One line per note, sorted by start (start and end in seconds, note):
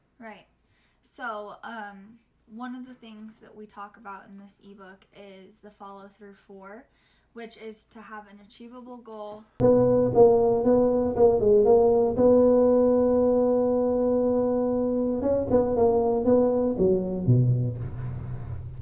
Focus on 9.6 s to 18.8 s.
9.60 10.11 B3
10.14 10.64 A#3
10.64 11.15 B3
11.16 11.39 A#3
11.39 11.64 G#3
11.64 12.16 A#3
12.16 15.21 B3
15.21 15.47 C#4
15.50 15.76 B3
15.76 16.24 A#3
16.24 16.76 B3
16.78 17.26 F#3
17.26 17.77 B2